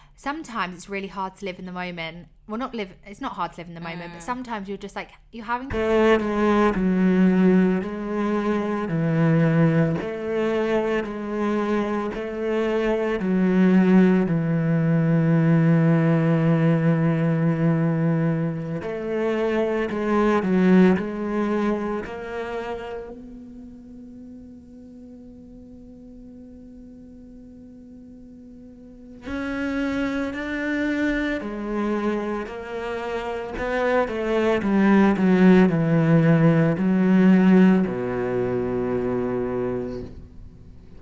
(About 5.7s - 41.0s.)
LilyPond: \new Staff \with { instrumentName = "cello" } { \time 4/4 \tempo 4 = 56 a8 gis8 fis4 gis4 e4 | a4 gis4 a4 fis4 | e1~ | e16 a4 gis8 fis8 gis4 ais8.~ |
ais16 b2.~ b8.~ | b2 cis'4 d'4 | gis4 ais4 b8 a8 g8 fis8 | e4 fis4 b,2 | }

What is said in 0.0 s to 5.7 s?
sometimes it's really hard to live in the moment. Well, not live. It's not hard to live in the moment, but sometimes you're just like you're having